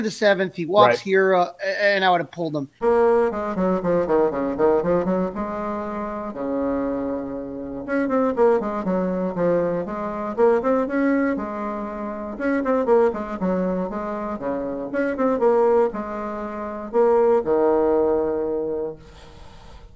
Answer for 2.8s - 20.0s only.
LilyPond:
\new Staff \with { instrumentName = "bassoon" } { \time 4/4 \tempo 4 = 119 ais4 gis8 fis8 f8 dis8 cis8 dis8 | f8 fis8 gis2 cis4~ | cis2 cis'8 c'8 ais8 gis8 | fis4 f4 gis4 ais8 c'8 |
cis'4 gis2 cis'8 c'8 | ais8 gis8 fis4 gis4 cis4 | cis'8 c'8 ais4 gis2 | ais4 dis2. | }